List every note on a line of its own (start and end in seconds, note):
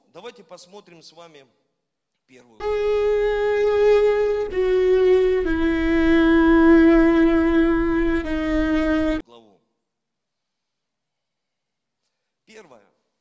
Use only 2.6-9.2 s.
2.60 4.47 G#4
4.51 5.45 F#4
5.45 8.24 E4
8.24 9.18 D#4